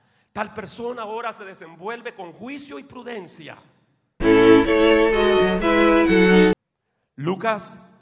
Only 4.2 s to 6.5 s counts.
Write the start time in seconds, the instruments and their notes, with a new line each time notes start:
4.20 cello A2, viola C#4, violin E4 A4
4.64 cello A3, viola E4, violin A4 C#5
5.12 cello G#3, viola F#4, violin D#5
5.41 cello F#3
5.58 cello G#3, viola E4, violin B4 E5
6.05 cello F#3, violin A4 F#5
6.29 viola D#4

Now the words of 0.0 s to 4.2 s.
Tal persona ahora se desenvuelve con juicio y prudencia.